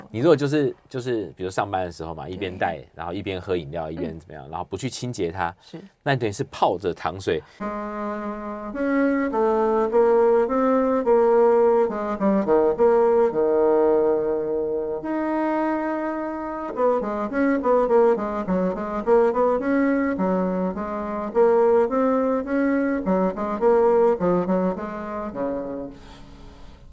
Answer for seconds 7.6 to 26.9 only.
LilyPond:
\new Staff \with { instrumentName = "bassoon" } { \time 4/4 \tempo 4 = 105 gis2 cis'4 a4 | ais4 c'4 ais4. gis8 | g8 dis8 ais4 dis2~ | dis4 dis'2. |
b8 gis8 cis'8 b8 ais8 gis8 fis8 gis8 | ais8 b8 cis'4 fis4 gis4 | ais4 c'4 cis'4 fis8 gis8 | ais4 f8 fis8 gis4 cis4 | }